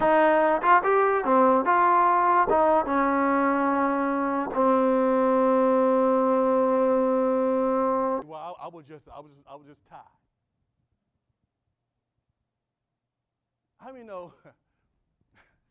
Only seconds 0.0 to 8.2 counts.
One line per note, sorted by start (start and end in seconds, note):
0.00 0.61 D#4
0.62 0.82 F4
0.83 1.24 G4
1.24 1.65 C4
1.65 2.47 F4
2.49 2.85 D#4
2.85 4.50 C#4
4.54 8.22 C4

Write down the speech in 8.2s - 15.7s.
Well, I, I, was just, I was, just, I was just tired. How many know?